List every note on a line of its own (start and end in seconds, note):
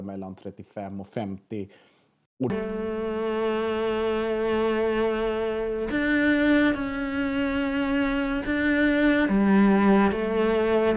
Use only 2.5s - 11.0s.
2.50 5.88 A3
5.90 6.74 D4
6.74 8.43 C#4
8.45 9.28 D4
9.28 10.11 G3
10.11 10.95 A3